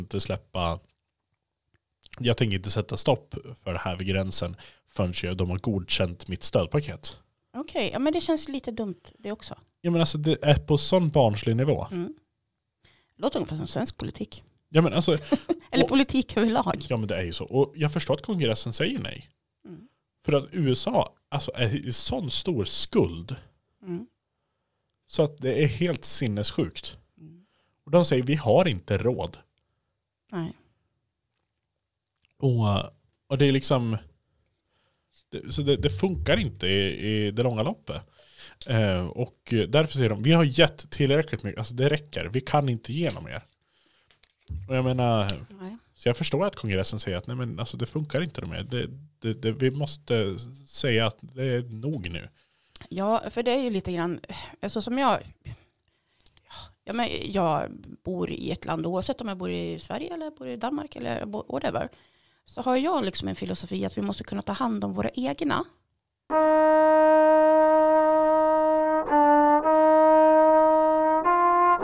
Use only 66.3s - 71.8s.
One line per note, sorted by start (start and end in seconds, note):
66.30 69.05 D#4
69.09 69.63 D4
69.63 71.24 D#4
71.24 71.79 F4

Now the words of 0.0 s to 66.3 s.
inte släppa jag tänker inte sätta stopp för det här vid gränsen förrän de har godkänt mitt stödpaket. Okej, ja, men det känns lite dumt det också. Ja men alltså det är på sån barnslig nivå. Mm. Låter ungefär som svensk politik. Ja men alltså, Eller Och- politik överlag. ja men det är ju så. Och jag förstår att kongressen säger nej. Mm. För att USA alltså, är i sån stor skuld Mm. så att det är helt sinnessjukt. Mm. Och de säger vi har inte råd. Nej. Och, och det är liksom det, så det, det funkar inte i, i det långa loppet. Eh, och därför säger de, vi har gett tillräckligt mycket, alltså det räcker, vi kan inte ge något mer. Och jag menar, Nej. så jag förstår att kongressen säger att nej men alltså det funkar inte mer. Det, det, det, vi måste säga att det är nog nu. Ja, för det är ju lite grann, alltså som jag, ja, men jag bor i ett land, oavsett om jag bor i Sverige eller bor i Danmark eller whatever, så har jag liksom en filosofi att vi måste kunna ta hand om våra egna.